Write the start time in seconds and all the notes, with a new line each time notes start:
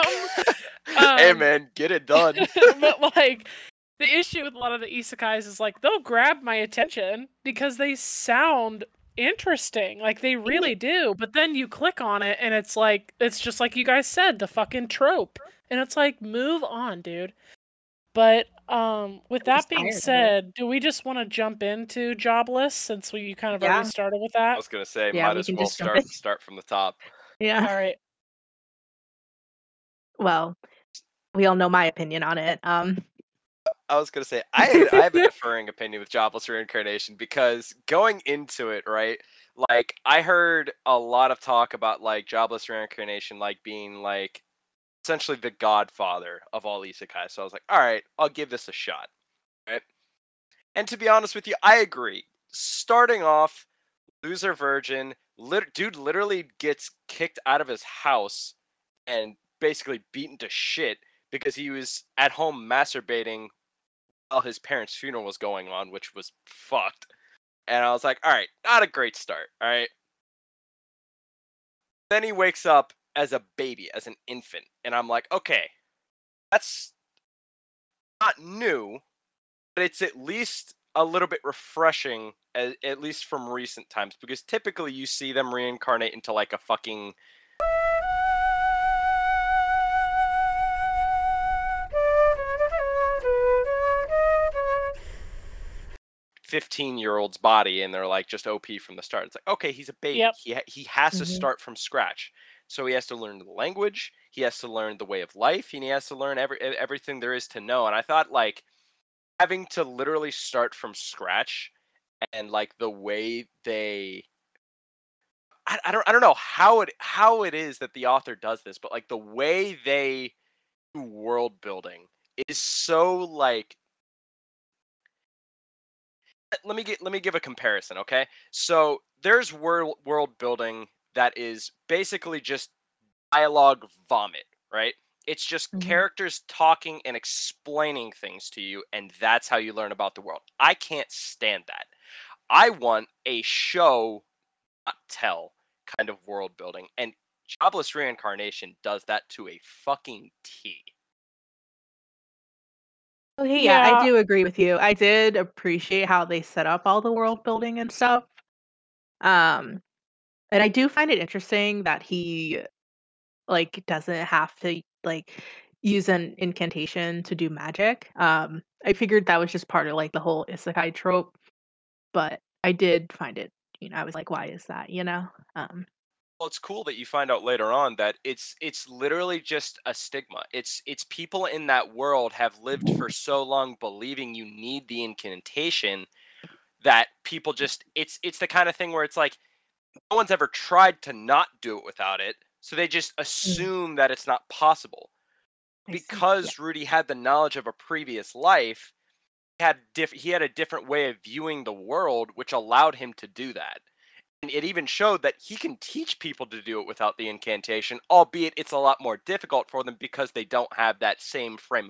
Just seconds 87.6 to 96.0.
87.60 E5
88.00 F#5
91.92 D5
92.36 C#5
92.58 D5
92.71 E5
92.78 C#5
93.23 B4
93.64 C#5
94.08 D#5
94.53 C#5